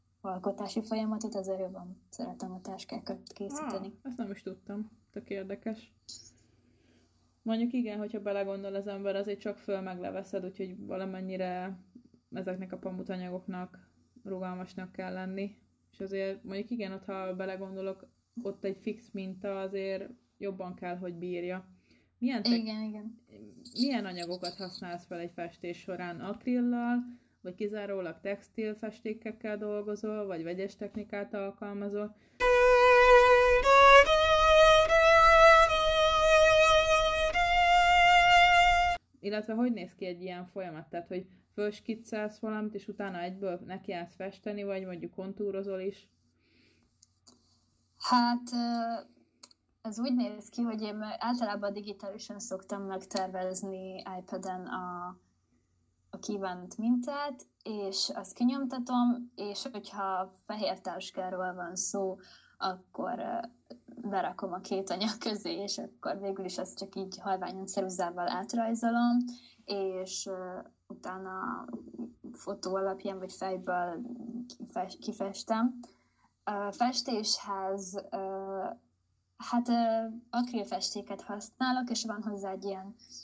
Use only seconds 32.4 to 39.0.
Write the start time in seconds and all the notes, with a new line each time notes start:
32.40 B4
33.63 C#5
34.06 D#5
34.88 E5
35.68 D#5
37.33 F5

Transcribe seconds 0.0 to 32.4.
alkotási folyamatot, ezért jobban szeretem a táskákat készíteni. Ah, ezt nem is tudtam. Tök érdekes. Mondjuk igen, hogyha belegondol az ember, azért csak föl megleveszed, úgyhogy valamennyire ezeknek a pamutanyagoknak rugalmasnak kell lenni. És azért mondjuk igen, ott ha belegondolok, ott egy fix minta azért jobban kell, hogy bírja. Milyen, te- igen, igen. milyen anyagokat használsz fel egy festés során? Akrillal, vagy kizárólag textil festékekkel dolgozol, vagy vegyes technikát alkalmazol?